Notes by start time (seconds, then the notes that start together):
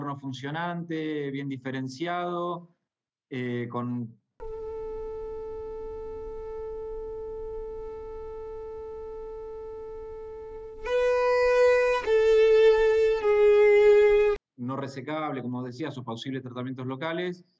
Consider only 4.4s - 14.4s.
4.40 A4
10.85 B4
12.05 A4
13.21 G#4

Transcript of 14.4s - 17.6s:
no resecable, como decía, sus posibles tratamientos locales.